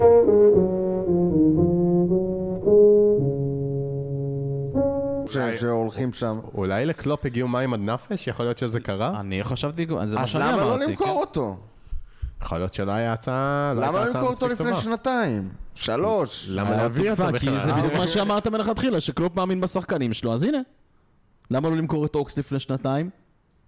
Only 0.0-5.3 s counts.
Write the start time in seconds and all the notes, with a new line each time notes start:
0.00 A#3
0.26 G#3
0.54 F#3
1.06 F3
1.30 D#3
1.57 F3
2.08 F#3
2.65 G#3
3.17 C#3
4.74 C#4